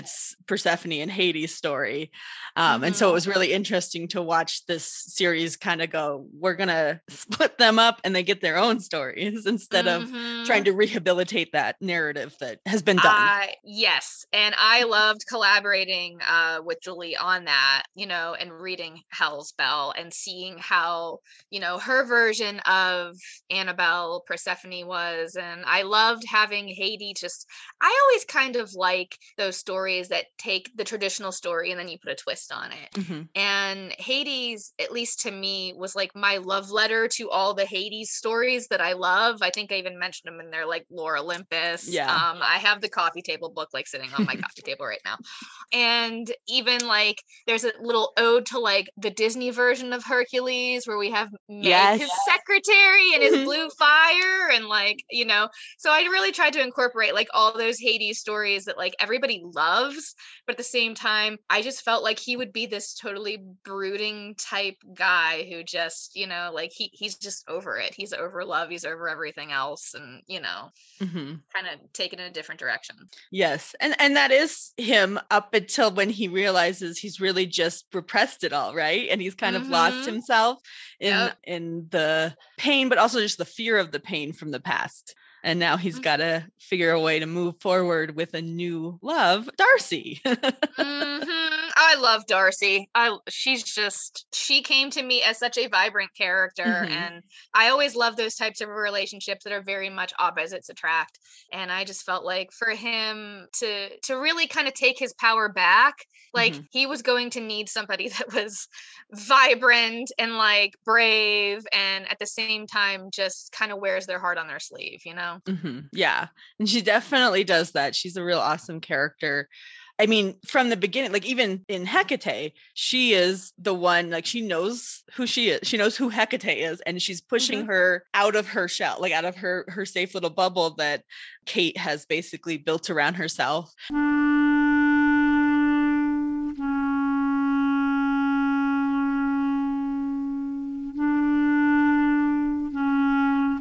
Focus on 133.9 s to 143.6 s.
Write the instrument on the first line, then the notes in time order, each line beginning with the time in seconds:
clarinet
133.90 D4
136.55 C#4
140.95 D4
142.71 C#4